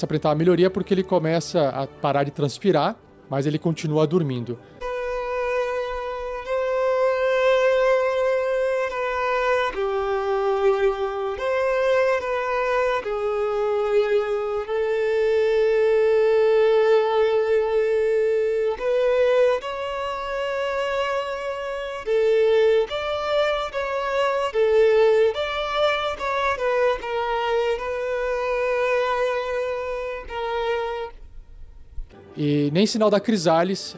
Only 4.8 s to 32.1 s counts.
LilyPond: \new Staff \with { instrumentName = "violin" } { \time 4/4 \tempo 4 = 73 b'2 c''2~ | c''4 b'4 g'2 | c''4 b'4 gis'2 | a'1~ |
a'4 b'4 cis''2~ | cis''4 a'4 d''4 cis''4 | a'4 d''4 cis''8 b'8 ais'4 | b'2. ais'4 | }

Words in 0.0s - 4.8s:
a apresentar uma melhoria porque ele começa a parar de transpirar, mas ele continua dormindo.